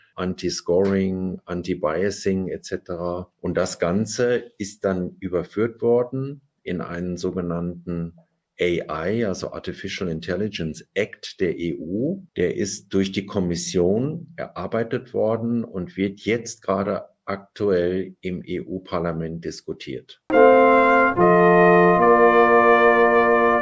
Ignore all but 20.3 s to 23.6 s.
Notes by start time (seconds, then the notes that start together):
20.30 A3 C4 C5 F5
21.15 F3 F4 A4 D#5
21.97 A#3 A#4 D5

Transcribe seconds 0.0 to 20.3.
Anti-Scoring, Anti-Biasing etc. Und das Ganze ist dann überführt worden in einen sogenannten AI, also Artificial Intelligence Act der EU, der ist durch die Kommission erarbeitet worden und wird jetzt gerade aktuell im EU-Parlament diskutiert.